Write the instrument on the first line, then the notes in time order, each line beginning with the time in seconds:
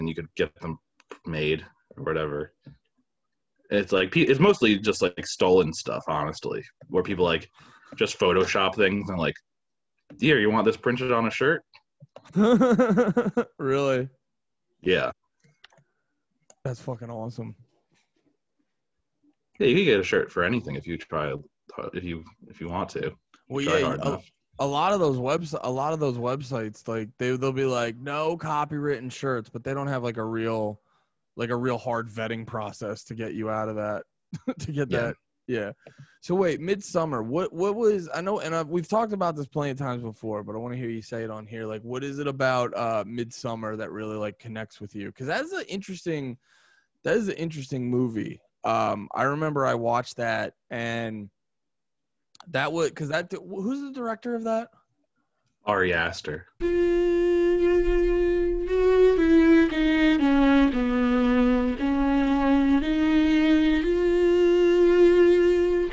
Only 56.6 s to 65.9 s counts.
viola
56.61 F4
58.67 F#4
59.17 E4
59.70 D#4
60.19 C#4
60.72 B3
61.79 C#4
62.81 D#4
63.83 F4